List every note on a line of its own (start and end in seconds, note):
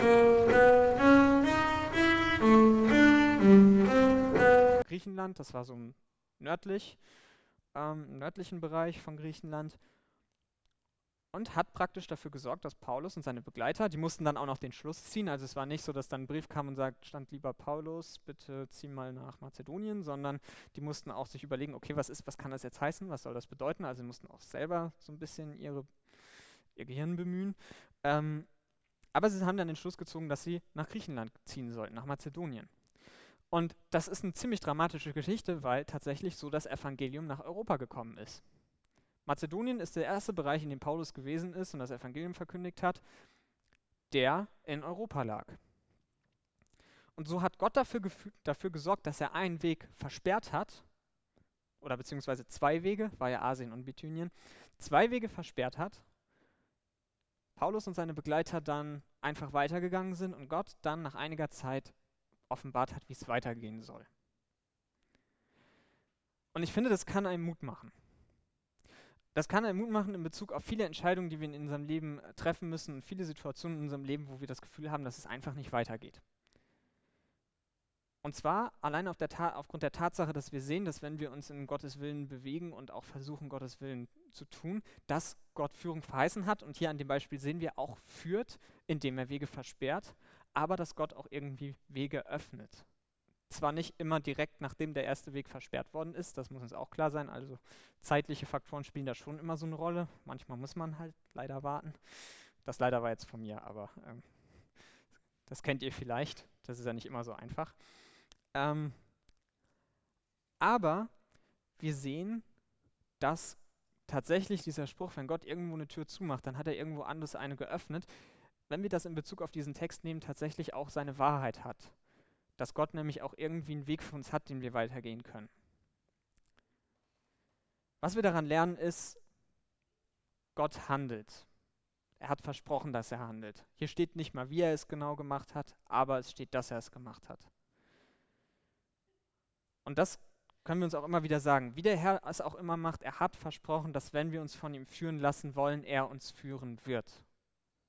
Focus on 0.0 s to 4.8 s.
0.00 0.48 A#3
0.51 0.98 B3
0.98 1.43 C#4
1.43 1.92 D#4
1.92 2.41 E4
2.41 2.89 A3
2.91 3.39 D4
3.39 3.86 G3
3.86 4.35 C4
4.38 4.82 B3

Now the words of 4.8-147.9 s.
Griechenland, das war so nördlich, ähm, im nördlichen Bereich von Griechenland und hat praktisch dafür gesorgt, dass Paulus und seine Begleiter, die mussten dann auch noch den Schluss ziehen, also es war nicht so, dass dann ein Brief kam und sagt, stand lieber Paulus, bitte zieh mal nach Mazedonien, sondern die mussten auch sich überlegen, okay, was ist, was kann das jetzt heißen, was soll das bedeuten, also sie mussten auch selber so ein bisschen ihre, ihr Gehirn bemühen. Ähm, aber sie haben dann den Schluss gezogen, dass sie nach Griechenland ziehen sollten, nach Mazedonien. Und das ist eine ziemlich dramatische Geschichte, weil tatsächlich so das Evangelium nach Europa gekommen ist. Mazedonien ist der erste Bereich, in dem Paulus gewesen ist und das Evangelium verkündigt hat, der in Europa lag. Und so hat Gott dafür, dafür gesorgt, dass er einen Weg versperrt hat, oder beziehungsweise zwei Wege, war ja Asien und Bithynien, zwei Wege versperrt hat, Paulus und seine Begleiter dann einfach weitergegangen sind und Gott dann nach einiger Zeit offenbart hat, wie es weitergehen soll. Und ich finde, das kann einem Mut machen. Das kann einen Mut machen in Bezug auf viele Entscheidungen, die wir in unserem Leben äh, treffen müssen und viele Situationen in unserem Leben, wo wir das Gefühl haben, dass es einfach nicht weitergeht. Und zwar allein auf der aufgrund der Tatsache, dass wir sehen, dass wenn wir uns in Gottes Willen bewegen und auch versuchen, Gottes Willen zu tun, dass Gott Führung verheißen hat. Und hier an dem Beispiel sehen wir auch führt, indem er Wege versperrt, aber dass Gott auch irgendwie Wege öffnet zwar nicht immer direkt nachdem der erste Weg versperrt worden ist, das muss uns auch klar sein. Also zeitliche Faktoren spielen da schon immer so eine Rolle. Manchmal muss man halt leider warten. Das leider war jetzt von mir, aber ähm, das kennt ihr vielleicht. Das ist ja nicht immer so einfach. Ähm, aber wir sehen, dass tatsächlich dieser Spruch, wenn Gott irgendwo eine Tür zumacht, dann hat er irgendwo anders eine geöffnet. Wenn wir das in Bezug auf diesen Text nehmen, tatsächlich auch seine Wahrheit hat dass Gott nämlich auch irgendwie einen Weg für uns hat, den wir weitergehen können. Was wir daran lernen ist, Gott handelt. Er hat versprochen, dass er handelt. Hier steht nicht mal, wie er es genau gemacht hat, aber es steht, dass er es gemacht hat. Und das können wir uns auch immer wieder sagen. Wie der Herr es auch immer macht, er hat versprochen, dass wenn wir uns von ihm führen lassen wollen, er uns führen wird.